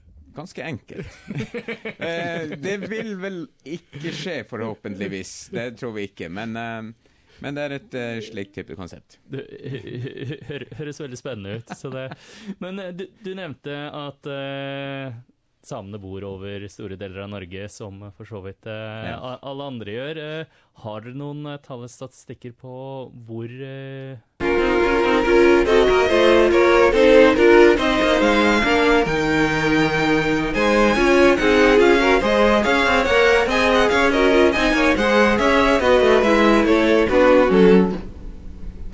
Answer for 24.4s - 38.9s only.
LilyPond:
<<
  \new Staff \with { instrumentName = "violin" } { \time 4/4 \tempo 4 = 142 ais'2. dis''4~ | dis''4 cis''4 c''4 ais'4 | dis''4 f''2 g''4~ | g''2~ g''8 gis''4.~ |
gis''8 fis''4 f''4 dis''4 f''8~ | f''8 fis''4 gis''8 fis''8 f''8 dis''4 | gis''4 fis''4 e''4 dis''4 | e''4 cis''4 b'4 a'4 | }
  \new Staff \with { instrumentName = "violin" } { \time 4/4 f'2 ais'4 a'8 ais'8 | c''4 ais'4 a'4 ais'4 | c''2 ais'2~ | ais'2~ ais'8 c''4 cis''8~ |
cis''8 gis'4. ais'8 c''4 cis''8~ | cis''4. dis''4 cis''8 ais'4 | dis''8 cis''8 c''4 cis''4 b'4~ | b'4 a'4 fis'2 | }
  \new Staff \with { instrumentName = "viola" } { \time 4/4 cis'8 dis'8 f'8 dis'8 f'4 fis'4 | f'2 dis'4 f'4 | dis'2 d'4 dis'4~ | dis'2.~ dis'8 f'8~ |
f'8 dis'4 f'8 fis'8 gis'4.~ | gis'8 ais'4 gis'4. fis'8 f'8 | dis'4 gis'2 fis'4 | e'2 d'4 cis'4 | }
  \new Staff \with { instrumentName = "cello" } { \time 4/4 ais8 c'8 cis'8 c'8 cis'4 c'8 ais8 | a4 ais4 c'4 d'4 | c'8 ais8 gis4 ais4 dis4~ | dis2~ dis8 gis4 cis'8~ |
cis'8 c'4 cis'4 gis4 cis'8 | c'8 ais4 c'4 cis'4. | c'8 ais8 gis4 cis'4 b8 a8 | gis4 a4 b4 fis4 | }
>>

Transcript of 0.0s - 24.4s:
Ganske enkelt. eh, det vil vel ikke skje, forhåpentligvis. Det tror vi ikke. Men, eh, men det er et uh, slikt type konsept. Det høres veldig spennende ut. Det, men du, du, nevnte at samene bor over store deler av Norge, som for så vidt eh, ja. alle andre gjør. Eh, har dere noen eh, tall statistikker på hvor, eh,